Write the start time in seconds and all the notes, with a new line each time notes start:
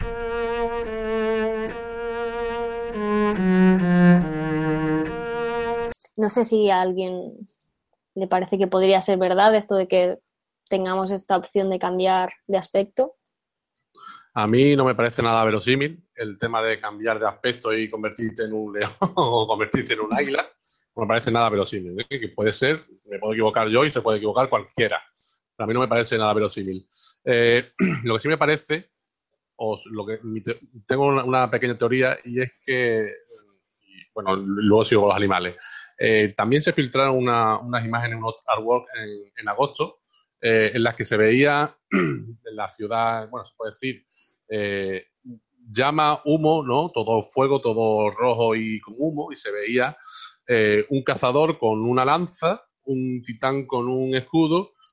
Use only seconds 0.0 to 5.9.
0.01 A#3
0.85 A3
1.70 A#3
2.93 G#3
3.37 F#3
3.80 F3
4.21 D#3
5.07 A#3